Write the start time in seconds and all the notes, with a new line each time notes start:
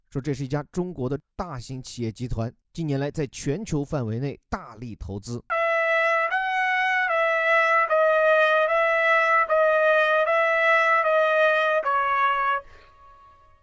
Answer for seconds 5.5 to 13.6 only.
5.50 E5
6.30 F#5
7.09 E5
7.88 D#5
8.67 E5
9.48 D#5
10.25 E5
11.03 D#5
11.83 C#5